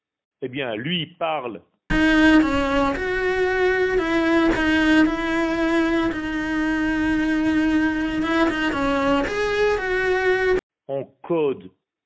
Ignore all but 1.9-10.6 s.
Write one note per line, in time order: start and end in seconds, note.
1.90 2.42 D#4
2.42 2.94 C#4
2.95 3.98 F#4
3.98 4.50 E4
4.55 5.05 D#4
5.05 6.10 E4
6.12 8.22 D#4
8.22 8.48 E4
8.49 8.72 D#4
8.72 9.25 C#4
9.27 9.78 G#4
9.78 10.57 F#4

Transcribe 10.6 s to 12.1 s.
en code